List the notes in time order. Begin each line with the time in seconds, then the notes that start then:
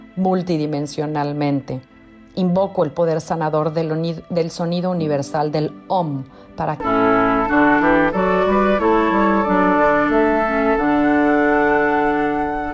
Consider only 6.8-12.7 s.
6.80 A2 C#4 E4 A4
7.46 D3 D4 F#4
7.79 E3 G4
8.11 F#3 F#4 A4 D5
8.46 G3 B4
8.78 A3 E4 A4 C#5
9.10 G3
9.43 F#3 D4 D5
9.77 D3
10.09 A3 E5
10.46 C#4
10.77 D3 D4 F#5